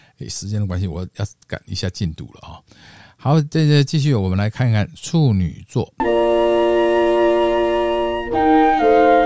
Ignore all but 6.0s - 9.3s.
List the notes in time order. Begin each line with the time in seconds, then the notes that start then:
6.00 A#3 F4 D5 A#5
8.27 D#4 A#4 G5
8.34 D#4
8.79 A3 C5 F5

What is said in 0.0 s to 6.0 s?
诶，时间的关系，我要赶一下进度了啊。好，这这继续，我们来看看处女座。